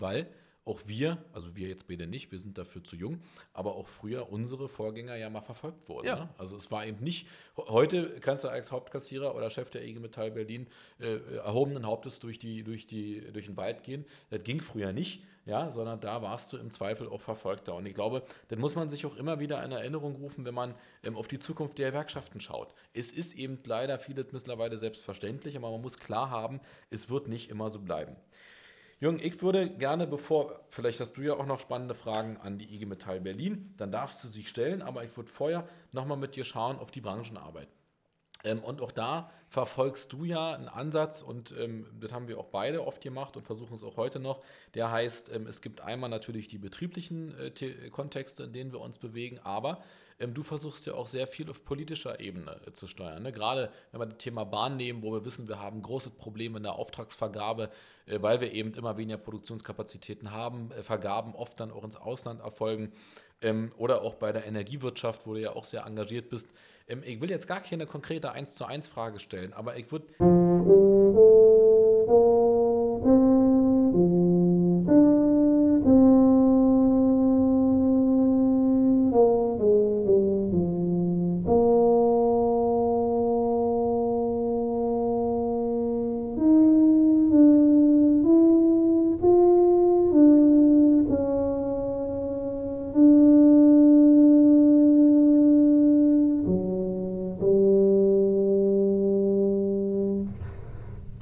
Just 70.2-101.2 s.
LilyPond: \new Staff \with { instrumentName = "tuba" } { \time 4/4 \tempo 4 = 64 f8 g8 a4 ais4 c'4 | f4 d'4 c'2~ | c'4. ais8 gis8 g8 f4 | ais1~ |
ais4~ ais16 dis'4 d'4 e'8.~ | e'16 f'4 d'4 cis'4.~ cis'16~ | cis'16 d'2.~ d'8. | fis4 g2. | }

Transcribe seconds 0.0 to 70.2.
weil auch wir, also wir jetzt beide nicht, wir sind dafür zu jung, aber auch früher unsere Vorgänger ja mal verfolgt wurden. Ja. Ne? Also es war eben nicht, heute kannst du als Hauptkassierer oder Chef der IG Metall Berlin äh, erhobenen Hauptes durch, die, durch, die, durch den Wald gehen. Das ging früher nicht, ja, sondern da warst du im Zweifel auch Verfolgter. Und ich glaube, das muss man sich auch immer wieder in Erinnerung rufen, wenn man ähm, auf die Zukunft der Gewerkschaften schaut. Es ist eben leider vieles mittlerweile selbstverständlich, aber man muss klar haben, es wird nicht immer so bleiben. Jürgen, ich würde gerne, bevor, vielleicht hast du ja auch noch spannende Fragen an die IG Metall Berlin, dann darfst du sie stellen, aber ich würde vorher nochmal mit dir schauen auf die Branchenarbeit. Ähm, und auch da verfolgst du ja einen Ansatz, und ähm, das haben wir auch beide oft gemacht und versuchen es auch heute noch. Der heißt, ähm, es gibt einmal natürlich die betrieblichen äh, Kontexte, in denen wir uns bewegen, aber ähm, du versuchst ja auch sehr viel auf politischer Ebene äh, zu steuern. Ne? Gerade wenn wir das Thema Bahn nehmen, wo wir wissen, wir haben große Probleme in der Auftragsvergabe, äh, weil wir eben immer weniger Produktionskapazitäten haben, äh, Vergaben oft dann auch ins Ausland erfolgen ähm, oder auch bei der Energiewirtschaft, wo du ja auch sehr engagiert bist. Ähm, ich will jetzt gar keine konkrete 1 zu 1 Frage stellen, aber ich würde